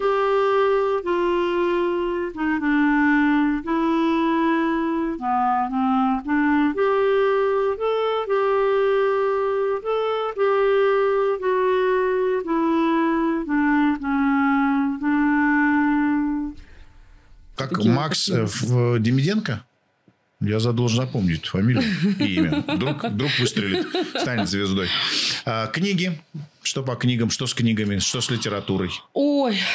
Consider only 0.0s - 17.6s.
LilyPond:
\new Staff \with { instrumentName = "clarinet" } { \time 4/4 \tempo 4 = 116 g'2 f'2~ | f'8 dis'8 d'2 e'4~ | e'2 b4 c'4 | d'4 g'2 a'4 |
g'2. a'4 | g'2 fis'2 | e'2 d'4 cis'4~ | cis'4 d'2. | }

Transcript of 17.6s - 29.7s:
Как Макс э, в- Демиденко? Я должен запомнить фамилию и имя. Вдруг, вдруг выстрелит, станет звездой. А, книги. Что по книгам, что с книгами, что с литературой? Ой,